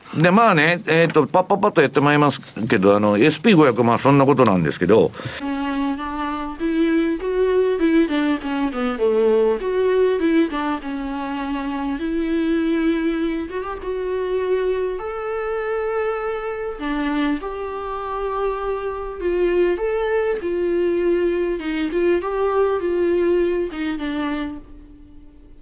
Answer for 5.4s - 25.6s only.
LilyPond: \new Staff \with { instrumentName = "viola" } { \time 4/4 \tempo 4 = 100 cis'4 d'4 e'4 fis'4 | e'8 d'8 cis'8 b8 a4 fis'4 | e'8 d'8 cis'2 e'4~ | e'4. fis'16 g'16 fis'2 |
a'2. d'4 | g'2. f'4 | a'4 f'2 dis'8 f'8 | g'4 f'4. dis'8 d'4 | }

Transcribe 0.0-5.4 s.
で、まあね、えっ、ー、と、パッパッパッとやってまいりますけど、あの、SP500、まあそんなことなんですけど、